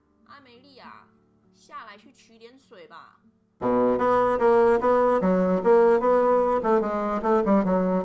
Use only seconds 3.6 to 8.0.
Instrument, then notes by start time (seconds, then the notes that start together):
bassoon
3.61 B2
3.98 B3
4.39 A#3
4.80 B3
5.21 F#3
5.63 A#3
6.00 B3
6.63 A3
6.80 G#3
7.22 A3
7.45 G3
7.64 F#3